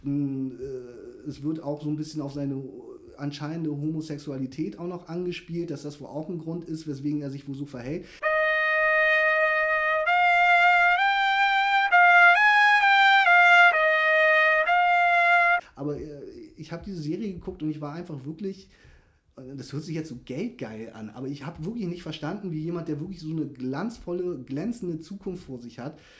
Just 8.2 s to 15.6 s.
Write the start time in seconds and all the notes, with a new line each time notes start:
8.22 D#5
10.05 F5
10.97 G5
11.91 F5
12.35 G#5
12.81 G5
13.25 F5
13.72 D#5
14.66 F5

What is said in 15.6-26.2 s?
Aber äh, ich habe diese Serie geguckt und ich war einfach wirklich, äh, das hört sich jetzt so geldgeil an, aber ich habe wirklich nicht verstanden, wie jemand, der wirklich so eine glanzvolle, glänzende Zukunft vor sich hat.